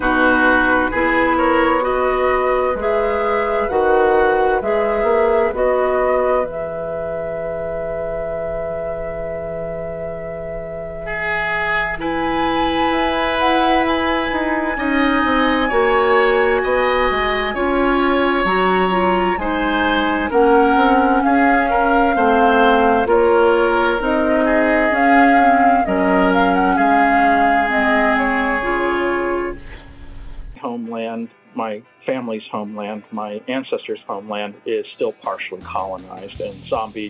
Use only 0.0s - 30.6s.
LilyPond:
<<
  \new Staff \with { instrumentName = "flute" } { \time 4/4 \tempo 4 = 65 b'4. cis''8 dis''4 e''4 | fis''4 e''4 dis''4 e''4~ | e''1~ | e''4 gis''4. fis''8 gis''4~ |
gis''1 | ais''4 gis''4 fis''4 f''4~ | f''4 cis''4 dis''4 f''4 | dis''8 f''16 fis''16 f''4 dis''8 cis''4. | }
  \new Staff \with { instrumentName = "oboe" } { \time 4/4 fis'4 gis'8 ais'8 b'2~ | b'1~ | b'1 | gis'4 b'2. |
dis''4 cis''4 dis''4 cis''4~ | cis''4 c''4 ais'4 gis'8 ais'8 | c''4 ais'4. gis'4. | ais'4 gis'2. | }
  \new Staff \with { instrumentName = "clarinet" } { \time 4/4 dis'4 e'4 fis'4 gis'4 | fis'4 gis'4 fis'4 gis'4~ | gis'1~ | gis'4 e'2. |
dis'4 fis'2 f'4 | fis'8 f'8 dis'4 cis'2 | c'4 f'4 dis'4 cis'8 c'8 | cis'2 c'4 f'4 | }
  \new Staff \with { instrumentName = "bassoon" } { \time 4/4 b,4 b2 gis4 | dis4 gis8 ais8 b4 e4~ | e1~ | e2 e'4. dis'8 |
cis'8 c'8 ais4 b8 gis8 cis'4 | fis4 gis4 ais8 c'8 cis'4 | a4 ais4 c'4 cis'4 | fis4 gis2 cis4 | }
>>